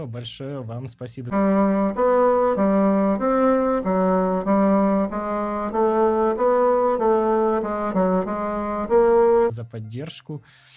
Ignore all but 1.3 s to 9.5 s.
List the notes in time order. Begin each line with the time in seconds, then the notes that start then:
1.30 G3
1.95 B3
2.55 G3
3.18 C4
3.83 F#3
4.44 G3
5.10 G#3
5.72 A3
6.37 B3
6.98 A3
7.62 G#3
7.93 F#3
8.25 G#3
8.88 A#3